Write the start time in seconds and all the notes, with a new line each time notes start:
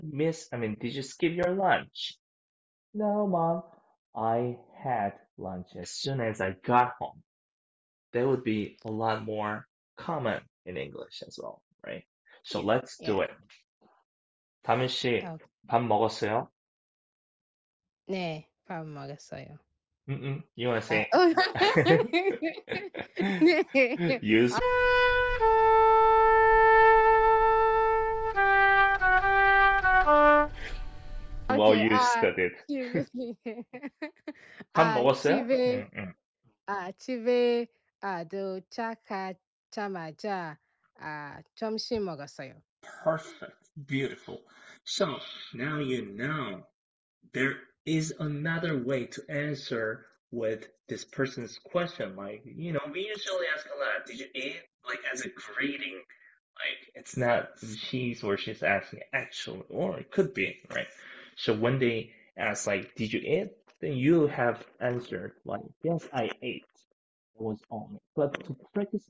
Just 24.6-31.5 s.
24.60 B4
25.40 A4
28.34 G4
29.00 F#4
29.21 G4
29.82 F#4
30.05 D4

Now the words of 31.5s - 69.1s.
while Okay, you 아, studied. 집에 밥 아, 먹었어요? 집에 응, 응. 아, 집에 아, 도착하자마자 아, 점심 먹었어요. Perfect. Beautiful. So now you know there is another way to answer with this person's question. Like, you know, we usually ask a lot, did you eat? Like as a greeting. Like it's not she's or she's asking actually, or it could be, right? So when they ask like, did you eat? Then you have answered like, yes, I ate. It was on. But to practice